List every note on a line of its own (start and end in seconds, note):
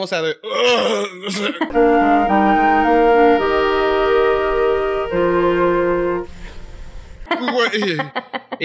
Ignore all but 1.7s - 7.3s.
1.70 2.00 A#3
1.70 2.25 D4
1.70 6.26 A#4
1.70 2.28 F5
2.00 2.28 G#3
2.25 2.56 G3
2.25 3.10 D#4
2.25 2.83 G5
2.56 2.84 G#3
2.83 3.38 A#3
2.83 3.39 F5
3.12 3.39 D4
3.38 5.08 D#3
3.38 5.08 G4
3.38 5.08 D#5
5.10 6.25 F3
5.10 6.25 F4
5.10 6.23 C5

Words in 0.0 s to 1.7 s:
O sea, de.